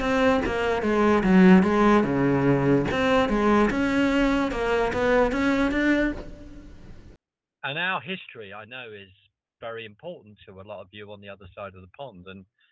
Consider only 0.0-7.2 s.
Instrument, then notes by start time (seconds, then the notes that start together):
cello
0.00 C4
0.45 A#3
0.82 G#3
1.23 F#3
1.63 G#3
2.03 C#3
2.91 C4
3.29 G#3
3.70 C#4
4.51 A#3
4.93 B3
5.31 C#4
5.71 D4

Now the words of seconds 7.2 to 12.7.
and our history, I know, is very important to a lot of you on the other side of the pond, and